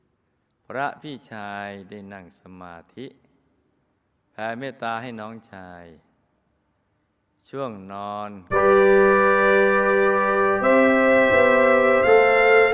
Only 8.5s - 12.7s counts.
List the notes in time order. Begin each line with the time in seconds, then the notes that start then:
8.50 G3 G4 B4 D5
10.60 C4 C5 E5
11.31 B3
12.02 A3 A4 F5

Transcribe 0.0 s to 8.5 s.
พระพี่ชายได้นั่งสมาธิแผ่เมตตาให้น้องชายช่วงนอน